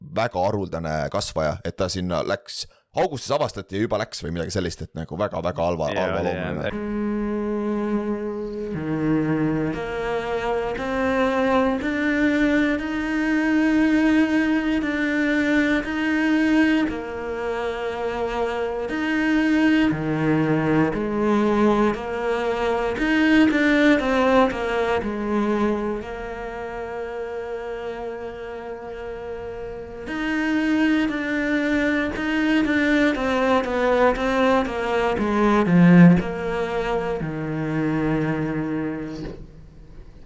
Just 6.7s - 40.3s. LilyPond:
\new Staff \with { instrumentName = "cello" } { \time 4/4 \tempo 4 = 59 gis2 dis4 ais4 | c'4 d'4 dis'2 | d'4 dis'4 ais2 | dis'4 dis4 gis4 ais4 |
dis'8 d'8 c'8 ais8 gis4 ais4~ | ais2. dis'4 | d'4 dis'8 d'8 c'8 b8 c'8 ais8 | gis8 f8 ais4 dis2 | }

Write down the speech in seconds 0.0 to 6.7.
väga haruldane kasvaja, et ta sinna läks. augustis avastati ja juba läks või midagi sellist, et nagu väga-väga halva, halva loomuline.